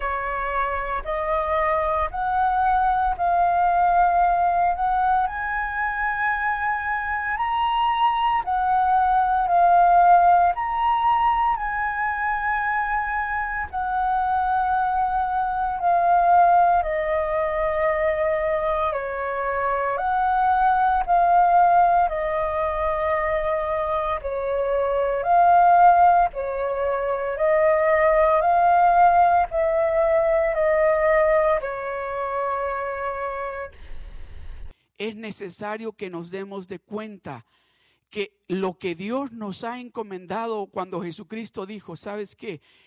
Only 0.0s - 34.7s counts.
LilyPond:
\new Staff \with { instrumentName = "flute" } { \time 4/4 \tempo 4 = 57 cis''4 dis''4 fis''4 f''4~ | f''8 fis''8 gis''2 ais''4 | fis''4 f''4 ais''4 gis''4~ | gis''4 fis''2 f''4 |
dis''2 cis''4 fis''4 | f''4 dis''2 cis''4 | f''4 cis''4 dis''4 f''4 | e''4 dis''4 cis''2 | }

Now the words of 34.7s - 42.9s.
es necesario que nos demos de cuenta que lo que Dios nos ha encomendado cuando Jesucristo dijo, ¿sabes qué?